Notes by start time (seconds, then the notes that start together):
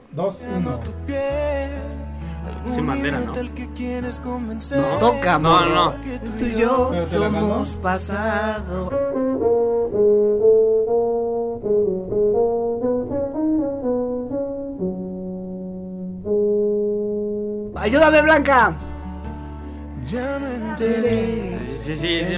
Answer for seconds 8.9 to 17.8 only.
8.90 C#4
9.13 C4
9.40 A#3
9.92 G#3
10.40 A3
10.86 A#3
11.63 G#3
11.84 F#3
12.10 G#3
12.33 A#3
12.81 B3
13.10 C#4
13.34 D#4
13.58 C#4
13.82 B3
14.29 C#4
14.78 F#3
16.25 G#3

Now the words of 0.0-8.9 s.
2, 1. sin bandera, ¿no? Nos toca, No, morro. no. Tú y yo la somos pasado.